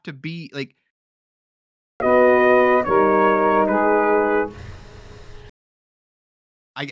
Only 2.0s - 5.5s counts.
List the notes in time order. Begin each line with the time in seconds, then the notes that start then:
2.00 B3 F#4 B4 D#5
2.84 G3 D#4 A#4 C#5
3.67 G#3 G#4 B4